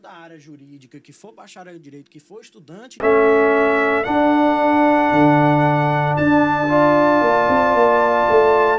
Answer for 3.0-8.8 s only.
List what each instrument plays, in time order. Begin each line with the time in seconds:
3.00 tuba A3, trombone C#4, horn A4, trumpet E5
4.03 trombone D4, tuba D4, trumpet F#5
5.11 tuba D3
6.16 tuba D4, trumpet A5
6.68 trombone F4, horn D5
7.21 tuba A#3
7.48 tuba C4
7.73 tuba A#3
8.29 tuba A3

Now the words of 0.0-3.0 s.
da área jurídica, que for bacharel em direito, que for estudante